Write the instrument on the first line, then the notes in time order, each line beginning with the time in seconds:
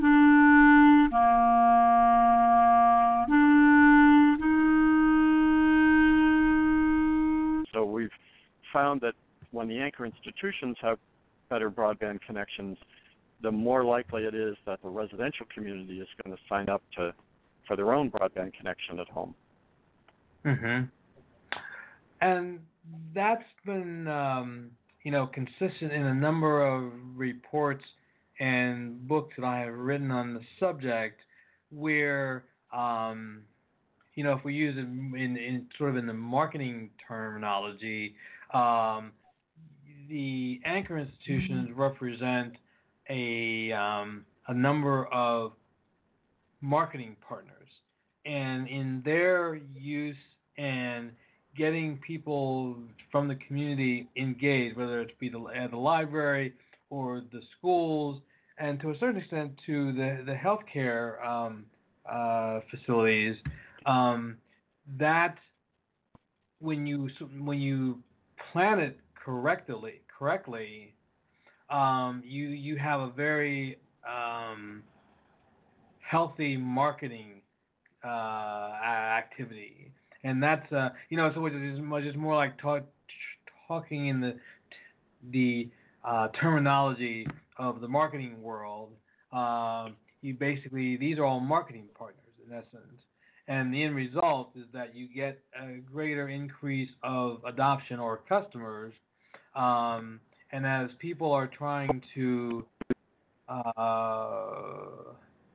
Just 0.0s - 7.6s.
clarinet
0.00 D4
1.11 A#3
3.28 D4
4.37 D#4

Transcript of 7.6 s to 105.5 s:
So we've found that when the anchor institutions have better broadband connections, the more likely it is that the residential community is going to sign up to for their own broadband connection at home. Mhm and that's been um, you know consistent in a number of reports and books that I have written on the subject, where um, you know if we use it in, in sort of in the marketing terminology, um, the anchor institutions mm-hmm. represent a um, a number of marketing partners, and in their use and getting people from the community engaged, whether it be the, at the library or the schools, and to a certain extent to the the healthcare um, uh, facilities. Um, that when you when you plan it correctly, correctly, um, you you have a very um, healthy marketing uh, activity and that's uh, you know, so it's much it's more like talk, talking in the the uh, terminology of the marketing world. Uh, you basically these are all marketing partners in essence, and the end result is that you get a greater increase of adoption or customers. Um, and as people are trying to uh,